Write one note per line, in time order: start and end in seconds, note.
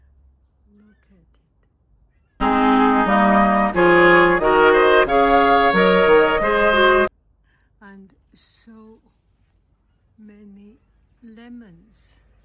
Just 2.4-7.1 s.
2.40 3.05 G#3
2.40 3.06 C4
2.40 3.72 D#4
2.40 3.07 G#4
3.05 3.72 G3
3.05 3.73 A#3
3.05 3.73 D#5
3.73 4.39 F3
3.73 4.40 F4
3.73 4.41 G#4
3.73 4.39 C#5
4.39 5.05 D#3
4.39 5.07 F#4
4.39 4.72 A#4
4.39 5.05 D#5
4.72 5.06 C5
5.05 5.71 C#3
5.05 5.72 G#4
5.05 6.41 C#5
5.05 5.73 F5
5.72 6.06 F#3
5.72 6.39 A#4
5.72 7.07 D#5
6.06 6.39 D#3
6.40 7.06 G#3
6.40 6.72 G#4
6.40 7.07 C5
6.72 7.06 F#4